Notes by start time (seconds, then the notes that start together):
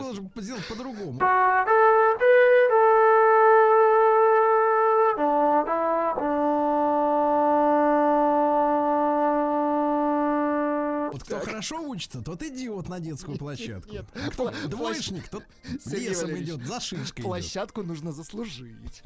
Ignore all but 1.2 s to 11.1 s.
1.20 F#4
1.66 A4
2.20 B4
2.69 A4
5.16 D4
5.66 E4
6.18 D4